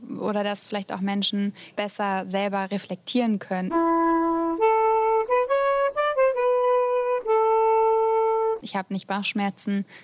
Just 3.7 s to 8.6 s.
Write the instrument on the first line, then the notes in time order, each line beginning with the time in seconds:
saxophone
3.70 E4
4.58 A4
5.27 B4
5.46 C#5
5.94 D5
6.15 C5
6.33 B4
7.24 A4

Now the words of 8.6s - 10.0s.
Ich habe nicht Bauchschmerzen,